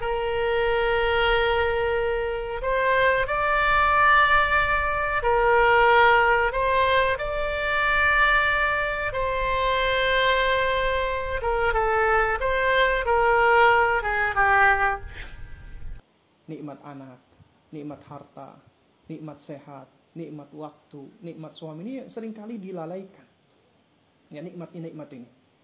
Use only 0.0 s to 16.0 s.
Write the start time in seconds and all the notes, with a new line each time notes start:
0.00 A#4
2.61 C5
3.27 D5
5.22 A#4
6.52 C5
7.18 D5
9.12 C5
11.42 A#4
11.73 A4
12.40 C5
13.05 A#4
14.02 G#4
14.35 G4